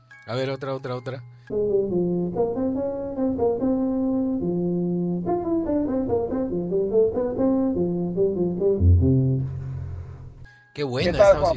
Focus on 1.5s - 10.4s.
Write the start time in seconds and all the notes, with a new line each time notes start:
1.50 G#3
1.69 G3
1.90 F3
2.35 A#3
2.55 C4
2.74 C#4
3.16 C4
3.38 A#3
3.60 C4
4.41 F3
5.26 F4
5.44 E4
5.66 D4
5.87 C4
6.08 A#3
6.30 C4
6.50 F3
6.70 G3
6.91 A3
7.14 B3
7.37 C4
7.75 F3
8.15 G3
8.35 F3
8.59 G3
8.78 F2
9.00 C3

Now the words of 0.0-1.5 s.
A ver, otra, otra, otra.